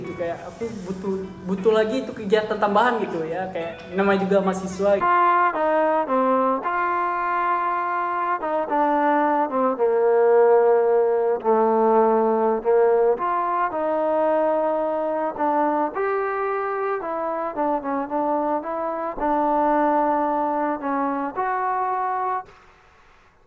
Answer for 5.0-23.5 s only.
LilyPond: \new Staff \with { instrumentName = "trombone" } { \time 4/4 \tempo 4 = 110 f'4 dis'4 c'4 f'4~ | f'2~ f'16 dis'8 d'4~ d'16~ | d'16 c'8 ais2. a16~ | a2 ais4 f'4 |
dis'2. d'4 | g'2 e'4 d'8 cis'8 | d'4 e'4 d'2~ | d'4 cis'4 fis'2 | }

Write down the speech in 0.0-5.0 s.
gitu kayak aku butuh butuh lagi itu kegiatan tambahan gitu ya kayak namanya juga mahasiswa